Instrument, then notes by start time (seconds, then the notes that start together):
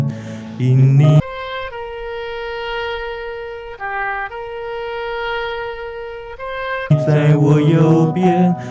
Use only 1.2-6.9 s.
oboe
1.20 C5
1.71 A#4
3.78 G4
4.30 A#4
6.38 C5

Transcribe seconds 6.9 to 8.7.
在我右边，